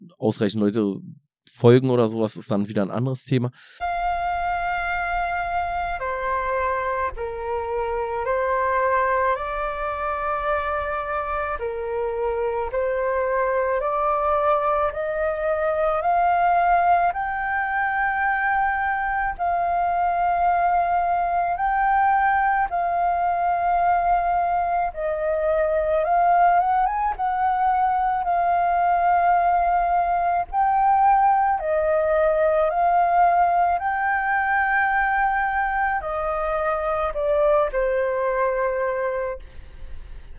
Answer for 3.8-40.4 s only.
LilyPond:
\new Staff \with { instrumentName = "flute" } { \time 4/4 \tempo 4 = 54 f''2 c''4 ais'4 | c''4 d''2 ais'4 | c''4 d''4 dis''4 f''4 | g''2 f''2 |
g''4 f''2 dis''4 | f''8 fis''16 gis''16 fis''4 f''2 | g''4 dis''4 f''4 g''4~ | g''4 dis''4 d''8 c''4. | }